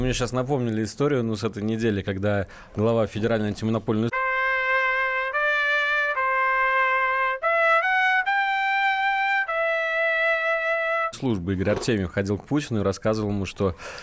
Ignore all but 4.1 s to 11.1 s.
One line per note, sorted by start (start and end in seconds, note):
4.12 5.32 C5
5.32 6.15 D5
6.15 7.40 C5
7.42 7.82 E5
7.82 8.23 F#5
8.25 9.47 G5
9.47 11.12 E5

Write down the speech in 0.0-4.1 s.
мне сейчас напомнили историю ну, с этой недели, когда глава Федеральной антимонопольной